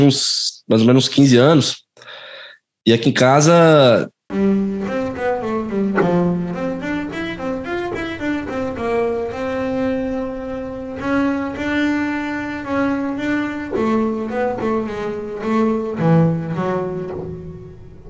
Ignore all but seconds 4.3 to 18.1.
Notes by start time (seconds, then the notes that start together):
4.30 G3
4.87 C4
5.16 B3
5.41 A3
5.69 G3
6.00 F3
6.53 C4
6.81 D4
7.12 E4
7.38 C4
7.64 F4
7.94 E4
8.19 D4
8.48 C4
8.76 A#3
9.32 C4
10.99 C#4
11.56 D4
12.65 C#4
13.17 D4
13.76 A3
14.30 B3
14.60 A3
14.86 G#3
15.43 A3
15.99 E3
16.54 F#3